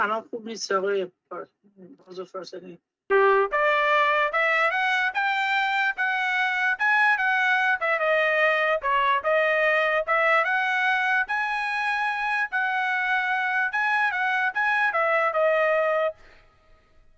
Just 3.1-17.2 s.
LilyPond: \new Staff \with { instrumentName = "trumpet" } { \time 4/4 \tempo 4 = 147 g'4 d''2 e''4 | fis''4 g''2 fis''4~ | fis''4 gis''4 fis''4. e''8 | dis''2 cis''4 dis''4~ |
dis''4 e''4 fis''2 | gis''2. fis''4~ | fis''2 gis''4 fis''4 | gis''4 e''4 dis''2 | }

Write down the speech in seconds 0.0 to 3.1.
الان خوب نیست آقای فرسانی